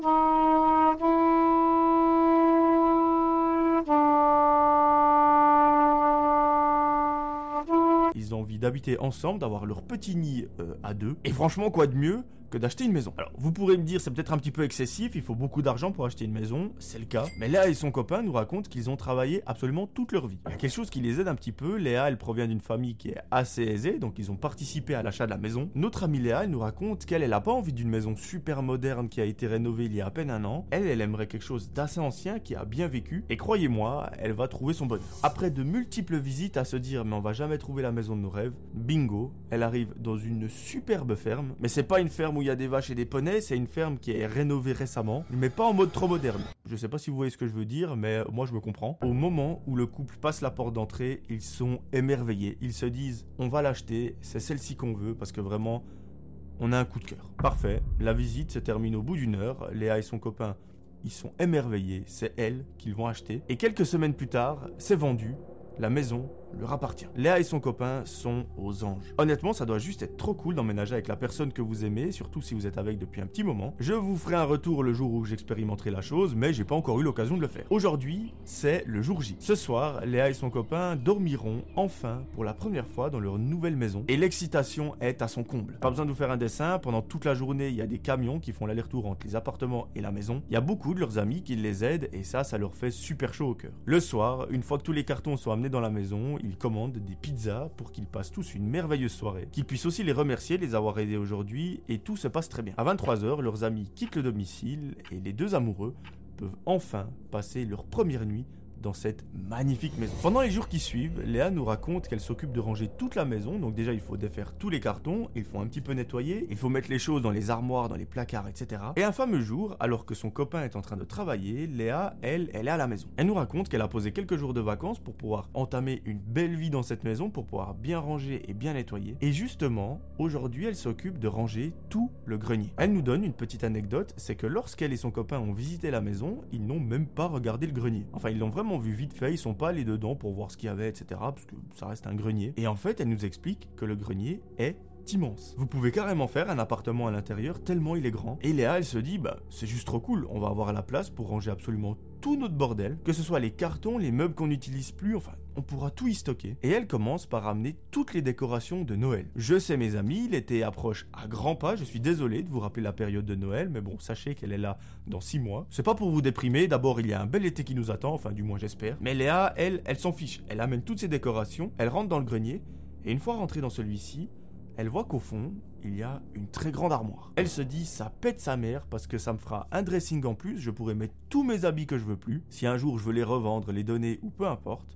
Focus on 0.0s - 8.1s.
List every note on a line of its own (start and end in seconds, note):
0.00 0.95 D#4
0.97 3.82 E4
3.83 7.64 D4
7.64 8.12 E4